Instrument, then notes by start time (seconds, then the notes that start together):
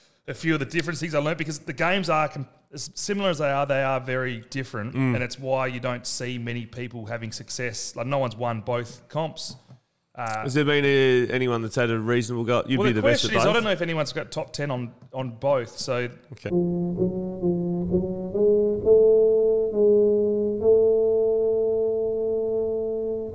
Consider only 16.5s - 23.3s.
tuba
16.50 F3
16.98 F#3
17.41 F3
17.91 F#3
18.33 G#3
18.84 A3
19.72 G#3
20.60 A3